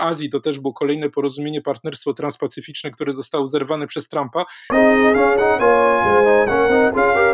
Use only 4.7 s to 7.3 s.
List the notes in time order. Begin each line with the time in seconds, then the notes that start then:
4.70 C4 D#4 G#4 D#5
5.14 C#4 F5
5.37 D#4 F#5
5.58 A#3 F4 C#5 G#5
6.04 G#3 C5
6.25 D#4
6.47 A#3 C#4 A#4 F#5
6.68 C4 D#4
6.92 C#4 F4 G#4 F5
7.14 G4 A#4